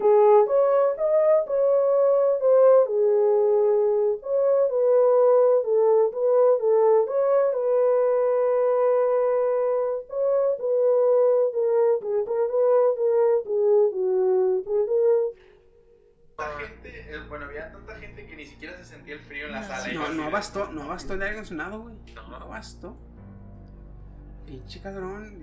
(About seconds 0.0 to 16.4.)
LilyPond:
\new Staff \with { instrumentName = "horn" } { \time 4/4 \tempo 4 = 125 gis'4 cis''4 dis''4 cis''4~ | cis''4 c''4 gis'2~ | gis'8. cis''4 b'2 a'16~ | a'8. b'4 a'4 cis''4 b'16~ |
b'1~ | b'4 cis''4 b'2 | ais'4 gis'8 ais'8 b'4 ais'4 | gis'4 fis'4. gis'8 ais'4 | }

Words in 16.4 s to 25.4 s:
tanta gente, eh, bueno, había tanta gente que ni siquiera se sentía el frío en la No. sala. y No, no abastó, no abastó el aire acondicionado, güey. No. No abastó. Pinche cabrón.